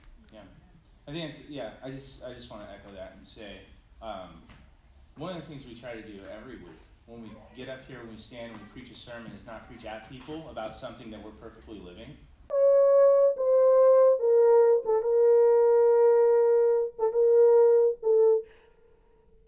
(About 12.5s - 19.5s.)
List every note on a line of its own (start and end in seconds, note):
12.50 13.35 C#5
13.36 14.19 C5
14.19 14.83 A#4
14.85 15.02 A4
15.02 16.94 A#4
16.98 17.12 A4
17.12 17.97 A#4
18.02 18.45 A4